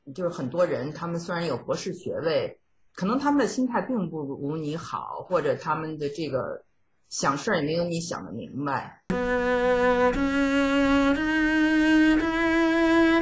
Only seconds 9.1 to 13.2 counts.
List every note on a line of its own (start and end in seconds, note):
9.10 10.13 B3
10.14 11.15 C#4
11.15 12.18 D#4
12.20 13.22 E4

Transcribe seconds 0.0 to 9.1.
就是很多人他们虽然有博士学位，可能他们的心态并不如你好，或者他们的这个想事儿也没有你想的明白。